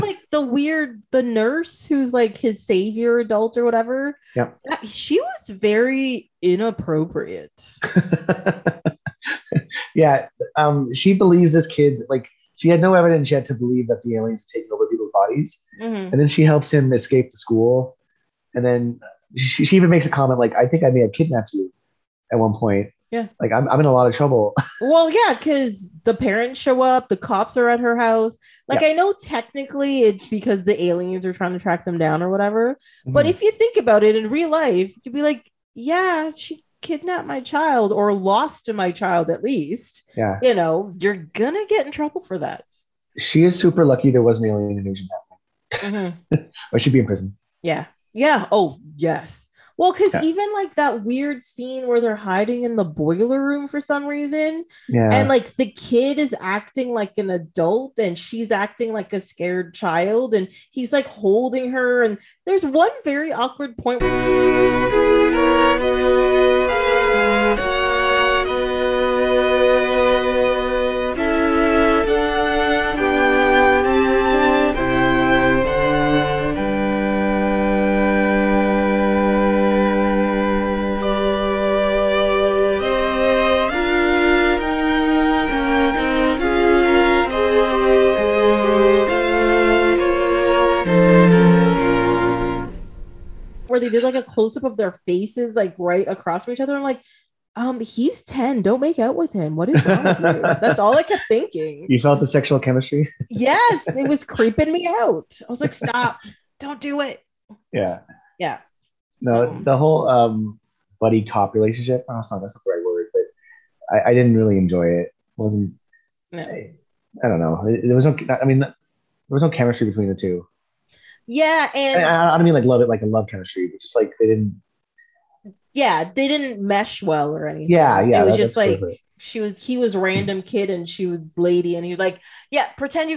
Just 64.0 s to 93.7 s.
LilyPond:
<<
  \new Staff \with { instrumentName = "violin" } { \time 4/4 \tempo 4 = 67 b'4. cis''8 dis''4 f''4 | fis''4 dis''2. | e''4 fis''4 g''4 a''4 | g''4 fis''4 g''2~ |
g''2. d''4~ | d''4 dis''4 f''4 g''4~ | g''4 f''4 dis''2 | f''4 cis''4 c''8 ais'4. | }
  \new Staff \with { instrumentName = "violin" } { \time 4/4 fis'4 gis'8 ais'8 b'2 | cis''4 b'2. | a'2 g'2 | c''2 b'2~ |
b'1~ | b'4 c''4 ais'2~ | ais'4 gis'8 ais'8 c''2~ | c''4. ais'8 a'4 f'4 | }
  \new Staff \with { instrumentName = "viola" } { \time 4/4 dis'4 e'4 fis'4 gis'4 | fis'1 | e'4 d'2 c'8 d'8 | e'4 d'2.~ |
d'2. g'4~ | g'2 f'4 dis'4 | cis'8 dis'8 f'4 gis'8 g'8 gis'8 g'8 | f'2 dis'8 cis'4. | }
  \new Staff \with { instrumentName = "cello" } { \time 4/4 b,4 b2 ais8 gis8 | ais4 b2. | cis'4 d'4 b4 c'4 | c4 d4 g2~ |
g1~ | g4 c'4 d'4 dis'4 | ais8 c'8 cis'4 c'4 gis4 | a4 ais4 f4 ais,4 | }
>>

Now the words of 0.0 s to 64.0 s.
like the weird the nurse who's like his savior adult or whatever. Yep. that- she was very inappropriate. yeah, um, she believes this kid's like she had no evidence yet to believe that the aliens had taken over people's bodies, Mhm. and then she helps him escape the school, and then she, she even makes a comment like, "I think I may have kidnapped you," at one point. Yeah. like I'm I'm in a lot of trouble. Well, yeah, because the parents show up, the cops are at her house. Like, I know technically it's because the aliens are trying to track them down or whatever. But Mhm. if you think about it in real life, you'd be like, yeah, she kidnapped my child or lost my child at least. yeah, You know, you're gonna get in trouble for that. she is super lucky there was an alien invasion happening, or she'd be in prison. Yeah. Yeah. Oh, yes. Well, because Yeah. even like that weird scene where they're hiding in the boiler room for some reason, Yeah, and like the kid is acting like an adult and she's acting like a scared child, and he's like holding her. And there's one very awkward point